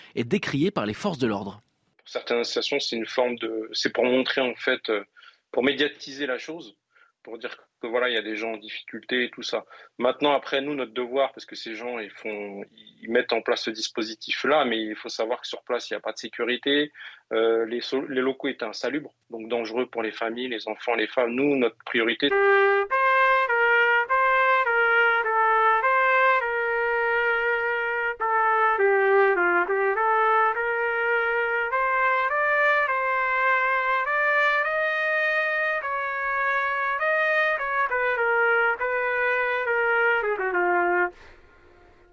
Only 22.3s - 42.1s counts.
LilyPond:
\new Staff \with { instrumentName = "trumpet" } { \time 4/4 \tempo 4 = 102 g'4 c''4 ais'4 c''4 | ais'4 a'4 c''4 ais'4~ | ais'2 a'4 g'4 | f'8 g'8 a'4 ais'2 |
c''4 d''4 c''2 | d''4 dis''2 cis''4~ | cis''4 dis''4 cis''8 b'8 ais'4 | b'4. ais'4 gis'16 fis'16 f'4 | }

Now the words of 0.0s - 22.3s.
est décrié par les forces de l'ordre. Pour certaines associations, c'est une forme de. C'est pour montrer en fait, euh, pour médiatiser la chose, pour dire que voilà, il y a des gens en difficulté et tout ça. Maintenant, après, nous, notre devoir, parce que ces gens, ils font, ils mettent en place ce dispositif-là, mais il faut savoir que sur place, il n'y a pas de sécurité. Euh, les, les, locaux étaient insalubres, donc dangereux pour les familles, les enfants, les femmes. Nous, notre priorité,